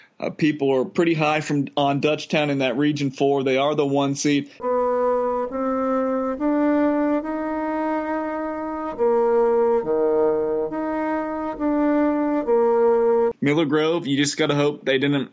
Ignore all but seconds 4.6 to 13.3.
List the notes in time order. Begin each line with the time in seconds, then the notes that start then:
4.60 B3
5.50 C4
6.38 D4
7.22 D#4
8.97 A#3
9.83 D#3
10.69 D#4
11.58 D4
12.45 A#3